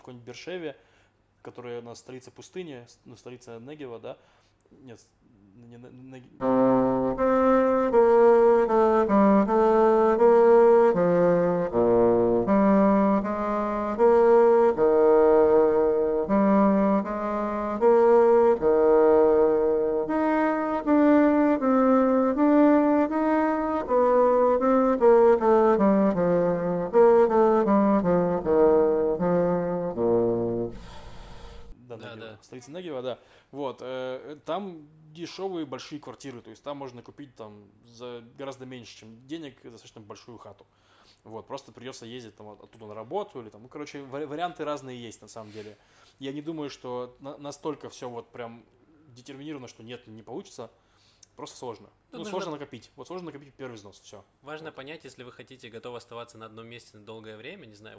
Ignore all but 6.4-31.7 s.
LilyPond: \new Staff \with { instrumentName = "bassoon" } { \time 4/4 \tempo 4 = 79 c4 c'4 ais4 a8 g8 | a4 ais4 f4 ais,4 | g4 gis4 ais4 dis4~ | dis4 g4 gis4 ais4 |
dis2 dis'4 d'4 | c'4 d'4 dis'4 b4 | c'8 ais8 a8 g8 f4 ais8 a8 | g8 f8 dis4 f4 ais,4 | }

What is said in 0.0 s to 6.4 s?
какой-нибудь Бершеве, которая на столице пустыни, с- ну, столица Негева, да, нет, не, Не-